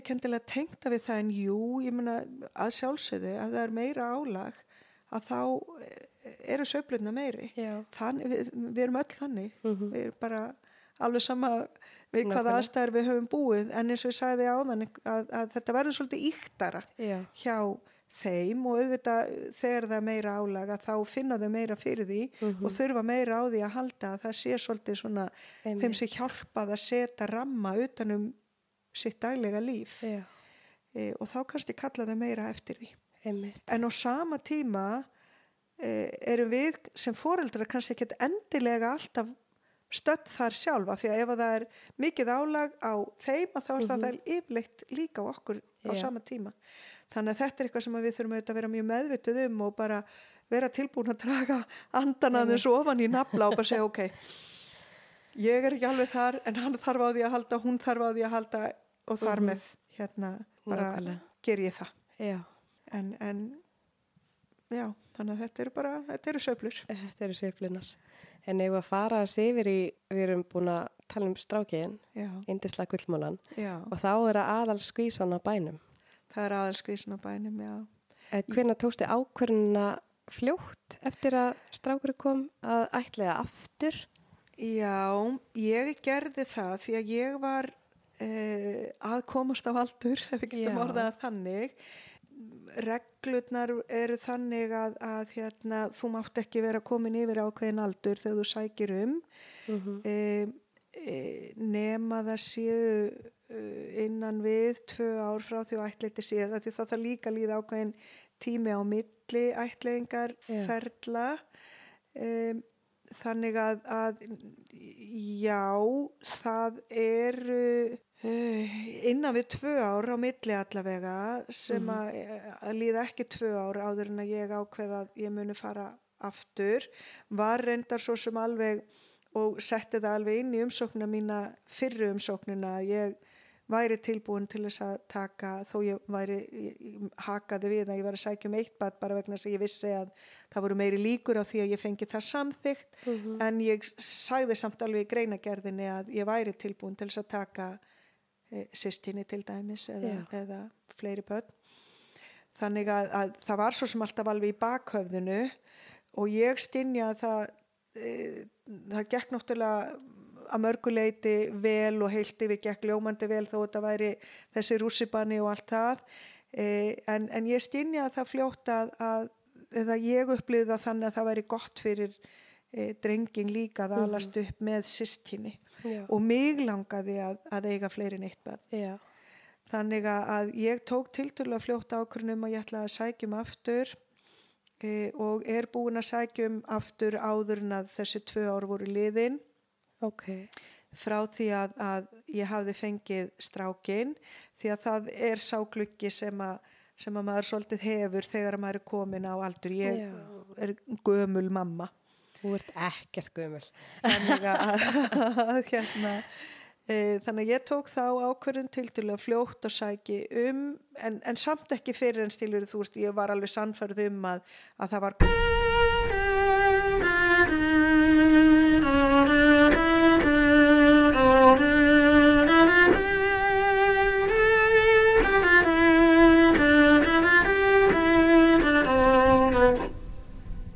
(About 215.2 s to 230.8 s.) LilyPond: \new Staff \with { instrumentName = "cello" } { \time 4/4 \tempo 4 = 132 ais'2 g'2 | f'4 dis'2. | cis'4 d'4 e'4 d'4~ | d'4 c'4 d'2 |
e'8 f'8 g'2. | a'2 g'8 f'8 e'4~ | e'4 d'4 e'8 f'8 g'4 | e'4. d'8 c'4. b8 | }